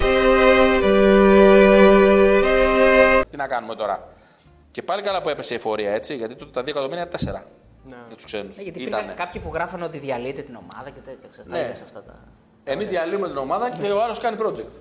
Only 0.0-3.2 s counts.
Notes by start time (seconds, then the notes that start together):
0.00 C4 G4 C5 D#5
0.81 G3 B4 D5
2.41 C4 C5 D#5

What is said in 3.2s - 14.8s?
Τι να κάνουμε τώρα. Και πάλι καλά που έπεσε η εφορία έτσι, γιατί τότε τα 2 εκατομμύρια είναι 4 Ναι. για τους ξένους. Ναι, γιατί υπήρχαν κάποιοι που γράφανε ότι διαλύεται την ομάδα και τέτοια. Ξέρεις, τα Ναι. είδες αυτά τα. Εμείς διαλύουμε την ομάδα και ο άλλος κάνει project.